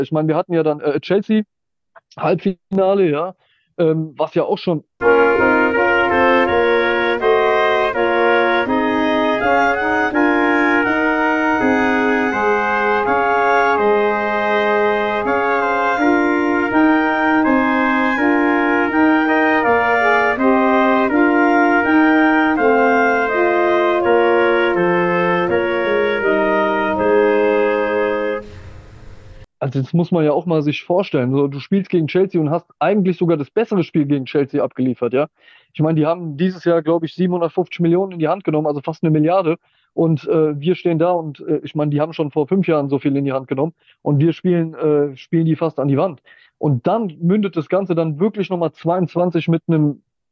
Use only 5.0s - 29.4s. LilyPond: <<
  \new Staff \with { instrumentName = "clarinet" } { \time 4/4 \tempo 4 = 82 ais'4. c''8 cis''4 dis''4 | cis''4 dis''4 f''8 fis''8 gis''4 | fis''2. f''4 | dis''2 f''2 |
g''4 gis''2 g''4 | f''4 dis''4 f''4 g''4 | f''4 dis''4 cis''4 c''4 | cis''4 dis''4 c''2 | }
  \new Staff \with { instrumentName = "trumpet" } { \time 4/4 f'4 ais'8 a'8 ais'4 c''4 | ais'4 gis'2 ais'4~ | ais'4 gis'4 c''4 cis''4 | c''2 cis''8 c''8 ais'4~ |
ais'4 c''4 ais'4. dis''8 | d''4 c''4 ais'2 | c''2 ais'4 a'4 | ais'2 gis'2 | }
  \new Staff \with { instrumentName = "saxophone" } { \time 4/4 cis'8 dis'8 f'2 fis'4 | f'4 dis'4 cis'8 dis'8 f'4 | dis'2 gis'2~ | gis'2. f'4 |
dis'2 f'4 dis'8 ais'8~ | ais'8 gis'8 g'4 f'4 dis'4 | c'4 f'2.~ | f'4 dis'2. | }
  \new Staff \with { instrumentName = "tuba" } { \time 4/4 ais8 c'8 cis'8 c'8 ais4 a4 | ais4 c'4 cis'4 d'4 | dis'4 c'4 gis4 cis'4 | gis2 cis'4 d'4 |
dis'4 c'4 d'4 dis'4 | ais4 c'4 d'4 dis'4 | a2 ais4 f4 | ais8 gis8 g4 gis2 | }
>>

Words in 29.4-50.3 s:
also das muss man ja auch mal sich vorstellen. So, du spielst gegen Chelsea und hast eigentlich sogar das bessere Spiel gegen Chelsea abgeliefert, ja. Ich meine, die haben dieses Jahr, glaube ich, 750 Millionen in die Hand genommen, also fast eine Milliarde. Und äh, wir stehen da und äh, ich meine, die haben schon vor fünf Jahren so viel in die Hand genommen und wir spielen, äh, spielen die fast an die Wand. Und dann mündet das Ganze dann wirklich nochmal 22 mit einem